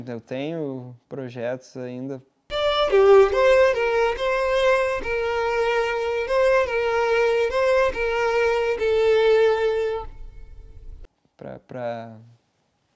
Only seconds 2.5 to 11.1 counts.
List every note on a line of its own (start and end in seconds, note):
2.50 2.90 D5
2.90 3.32 G4
3.32 3.73 C5
3.73 4.15 A#4
4.17 5.01 C5
5.03 6.27 A#4
6.27 6.66 C5
6.66 7.50 A#4
7.50 7.92 C5
7.93 8.77 A#4
8.78 10.04 A4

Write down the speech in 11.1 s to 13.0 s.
para